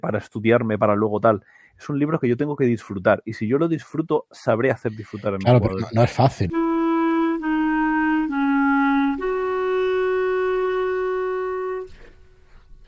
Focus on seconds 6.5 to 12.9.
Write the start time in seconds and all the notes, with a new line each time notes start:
6.50 E4
7.39 D#4
8.27 C#4
9.17 F#4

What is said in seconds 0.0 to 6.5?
para estudiarme, para luego tal es un libro que yo tengo que disfrutar. Y si yo lo disfruto, sabré hacer disfrutar a mi Claro, pero no, es fácil,